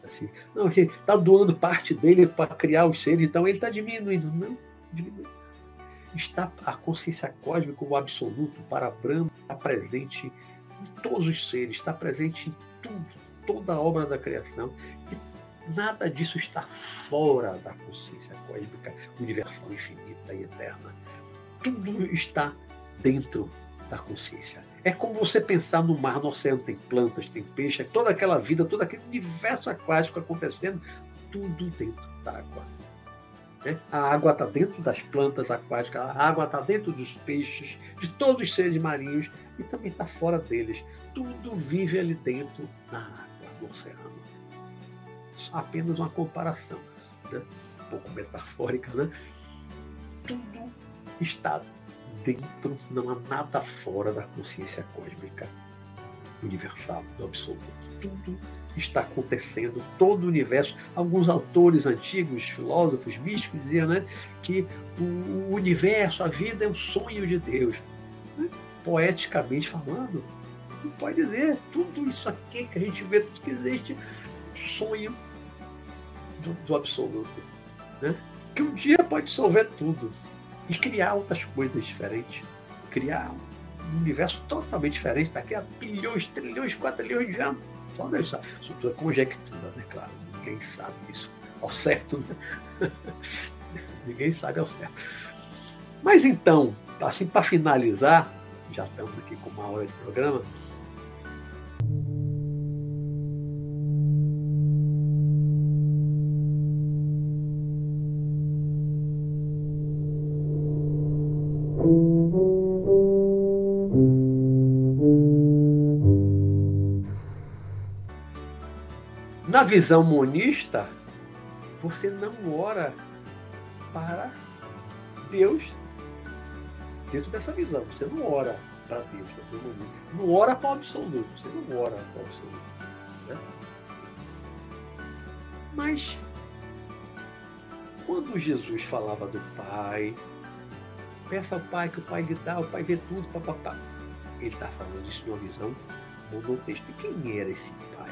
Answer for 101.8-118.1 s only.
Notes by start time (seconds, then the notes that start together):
101.80 D3
111.81 E3
112.31 F#3
112.85 G3
113.92 C3
114.98 D3
116.02 G2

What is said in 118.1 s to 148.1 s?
Na visão monista, você não ora para Deus dentro dessa visão. Você não ora para Deus para todo mundo. Não ora para o absoluto. Você não ora para o absoluto. Né? Mas quando Jesus falava do Pai, peça ao Pai que o Pai lhe dá, o Pai vê tudo, papapá. Ele está falando isso numa visão monotexto. E quem era esse Pai?